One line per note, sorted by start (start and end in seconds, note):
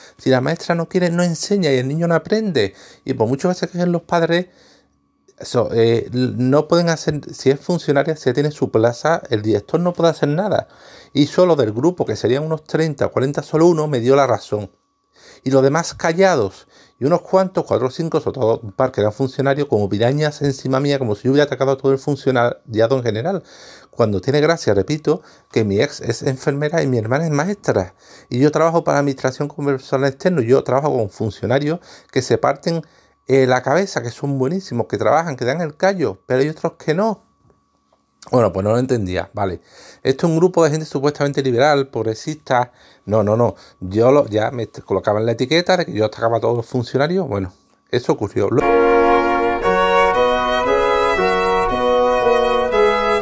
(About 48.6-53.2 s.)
48.60 49.64 A#3
48.60 49.61 C#4
48.60 49.61 F4
48.60 49.62 A#4
49.62 50.14 F#3
49.62 50.65 F#4
49.62 50.13 A#4
49.62 50.13 C#5
50.13 50.65 B3
50.13 51.16 B4
50.13 50.65 D#5
50.65 51.16 C#4
50.65 51.17 G#4
50.65 51.68 E5
51.16 51.67 F#3
51.16 52.71 F#4
51.16 51.70 A#4
51.68 52.21 B3
51.68 53.21 B4
51.68 52.71 D#5
52.21 52.71 A#3
52.71 53.21 G#3
52.71 53.21 G#4
52.71 53.21 E5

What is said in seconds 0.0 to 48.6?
Si la maestra no quiere, no enseña y el niño no aprende. Y por muchas veces que los padres, eso, eh, no pueden hacer, si es funcionaria, si tiene su plaza, el director no puede hacer nada. Y solo del grupo, que serían unos 30 o 40, solo uno me dio la razón y los demás callados. Y unos cuantos, cuatro o cinco, sobre todo un par que eran funcionarios, como pirañas encima mía, como si yo hubiera atacado a todo el funcionariado en general. Cuando tiene gracia, repito, que mi ex es enfermera y mi hermana es maestra. Y yo trabajo para administración con personal externo. Yo trabajo con funcionarios que se parten eh, la cabeza, que son buenísimos, que trabajan, que dan el callo, pero hay otros que no. Bueno, pues no lo entendía, vale. Esto es un grupo de gente supuestamente liberal, progresista. No, no, no. Yo lo, ya me colocaba en la etiqueta yo atacaba a todos los funcionarios. Bueno, eso ocurrió.